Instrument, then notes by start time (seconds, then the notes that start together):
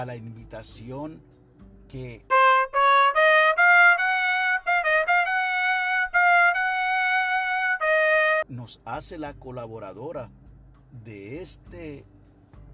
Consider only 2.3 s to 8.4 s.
trumpet
2.30 C5
2.73 C#5
3.14 D#5
3.56 F5
3.97 F#5
4.66 F5
4.83 D#5
5.07 F5
5.25 F#5
6.13 F5
6.54 F#5
7.80 D#5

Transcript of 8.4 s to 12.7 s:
nos hace la colaboradora de este